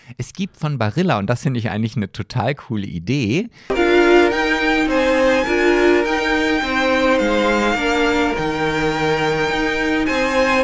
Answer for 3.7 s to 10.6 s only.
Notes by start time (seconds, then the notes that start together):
3.70 D4 F4 A#4 F5
4.30 D#4 G5
4.86 C4 C5 G#5
5.44 D4 F4 A#4
6.04 D#4 G5
6.62 C4 C5
7.18 G#3 F5
7.74 A#3 D4 A#4
8.36 D#3 D#4 G5
9.50 D#4
10.05 C4 C5 G#5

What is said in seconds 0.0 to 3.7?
es gibt von Barilla, und das finde ich eigentlich eine total coole Idee,